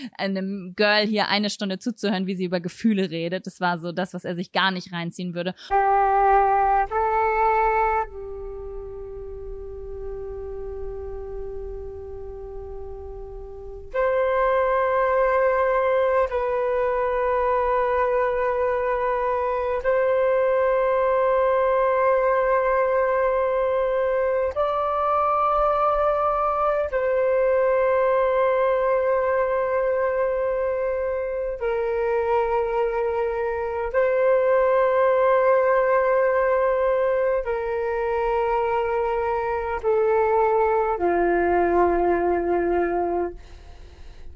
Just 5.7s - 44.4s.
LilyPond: \new Staff \with { instrumentName = "flute" } { \time 4/4 \tempo 4 = 51 g'4 a'4 g'2~ | g'2. c''4~ | c''4 b'2. | c''1 |
d''2 c''2~ | c''2 ais'2 | c''2. ais'4~ | ais'4 a'4 f'2 | }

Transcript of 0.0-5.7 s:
einem Girl hier eine Stunde zuzuhören, wie sie über Gefühle redet. Das war so das, was er sich gar nicht reinziehen würde.